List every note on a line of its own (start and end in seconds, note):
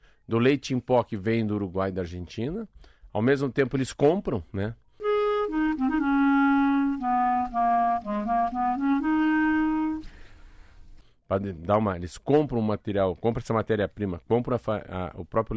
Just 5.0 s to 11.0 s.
5.00 5.48 G#4
5.48 5.73 D#4
5.76 5.88 C4
5.88 5.99 D#4
5.99 6.98 C#4
6.98 7.48 B3
7.51 8.01 A#3
8.01 8.24 G#3
8.24 8.49 A#3
8.51 8.76 B3
8.76 9.00 C#4
9.00 10.00 D#4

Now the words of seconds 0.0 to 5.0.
do leite em pó que vem do Uruguai e da Argentina. Ao mesmo tempo, eles compram, né?